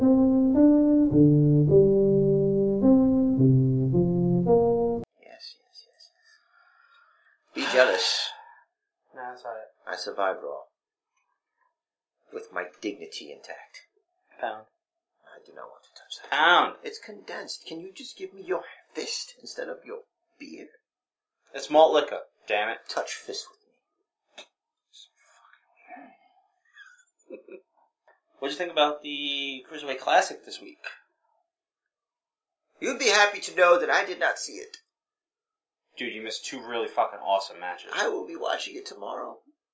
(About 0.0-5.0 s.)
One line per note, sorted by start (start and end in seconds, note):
0.00 0.54 C4
0.54 1.10 D4
1.11 1.67 D3
1.69 2.81 G3
2.81 3.37 C4
3.37 3.93 C3
3.93 4.46 F3
4.46 5.02 A#3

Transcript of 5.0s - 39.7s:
Yes, yes, yes, yes. Be jealous. No, that's alright. I survived Raw. With my dignity intact. Pound. I do not want to touch that. Pound. It's condensed. Can you just give me your fist instead of your beer? It's malt liquor. Damn it. Touch fist with me. What'd you think about the Cruiserweight Classic this week? You'd be happy to know that I did not see it. Dude, you missed two really fucking awesome matches. I will be watching it tomorrow.